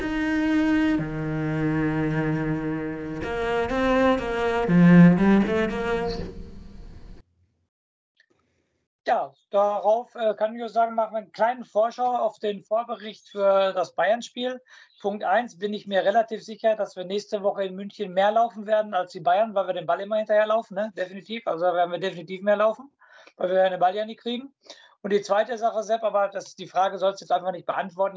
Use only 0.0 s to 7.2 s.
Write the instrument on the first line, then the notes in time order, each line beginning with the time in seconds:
cello
0.00 D#4
0.98 D#3
3.23 A#3
3.69 C4
4.18 A#3
4.67 F3
5.17 G3
5.47 A3
5.68 A#3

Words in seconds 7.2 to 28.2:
Ja, darauf äh, kann ich nur sagen, machen wir einen kleinen Vorschau auf den Vorbericht für das Bayern-Spiel. Punkt 1 bin ich mir relativ sicher, dass wir nächste Woche in München mehr laufen werden als die Bayern, weil wir den Ball immer hinterherlaufen, ne? definitiv. Also werden wir definitiv mehr laufen, weil wir den Ball ja nicht kriegen. Und die zweite Sache, Sepp, aber das, die Frage sollst du jetzt einfach nicht beantworten.